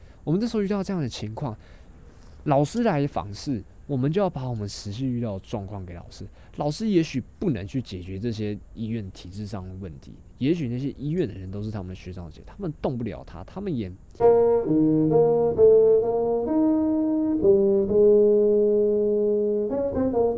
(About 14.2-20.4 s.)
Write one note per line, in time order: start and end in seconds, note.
14.20 14.66 A#3
14.66 15.10 D#3
15.10 15.55 A#3
15.56 16.02 A3
16.02 16.46 A#3
16.46 17.38 D#4
17.42 17.87 G3
17.88 19.70 G#3
19.70 19.93 C#4
19.94 20.13 C4
20.13 20.36 A#3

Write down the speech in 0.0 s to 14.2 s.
我们这时候遇到这样的情况，老师来访视，我们就要把我们实际遇到的状况给老师。老师也许不能去解决这些医院体制上的问题，也许那些医院的人都是他们的学长姐，他们动不了他，他们也，